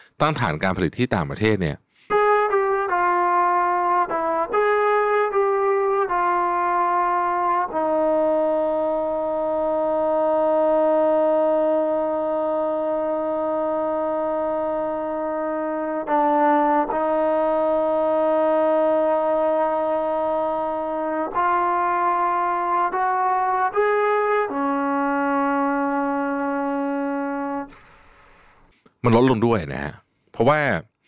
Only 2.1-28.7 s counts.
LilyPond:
\new Staff \with { instrumentName = "trombone" } { \time 4/4 \tempo 4 = 75 gis'8 g'8 f'4. e'8 gis'4 | g'4 f'2 dis'4~ | dis'1~ | dis'1~ |
dis'4. d'4 dis'4.~ | dis'1 | f'2 fis'4 gis'4 | cis'1 | }